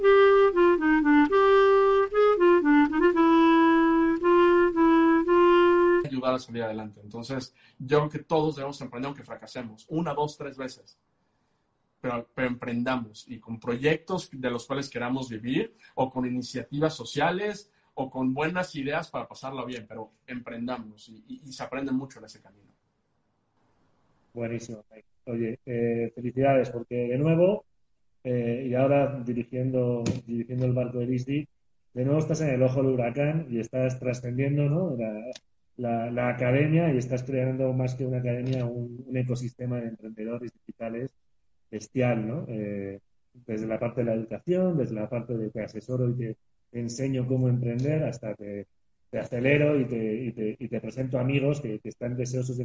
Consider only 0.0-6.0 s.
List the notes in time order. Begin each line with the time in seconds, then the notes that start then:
0.00 G4
0.52 F4
0.77 D#4
1.01 D4
1.29 G4
2.11 G#4
2.37 F4
2.61 D4
2.89 D#4
2.99 F4
3.13 E4
4.20 F4
4.72 E4
5.24 F4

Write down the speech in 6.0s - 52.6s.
ayudar a salir adelante. Entonces, yo creo que todos debemos emprender aunque fracasemos, una, dos, tres veces. Pero, emprendamos y con proyectos de los cuales queramos vivir o con iniciativas sociales o con buenas ideas para pasarlo bien, pero emprendamos y, se aprende mucho en ese camino. Buenísimo. Oye, eh, felicidades porque de nuevo, eh, y ahora dirigiendo, dirigiendo el barco de ISDI, de nuevo estás en el ojo del huracán y estás trascendiendo ¿no? la, academia y estás creando más que una academia un, ecosistema de emprendedores digitales bestial, ¿no? Eh, desde la parte de la educación, desde la parte de te asesoro y te, enseño cómo emprender hasta que te acelero y te, y te, presento amigos que, están deseosos de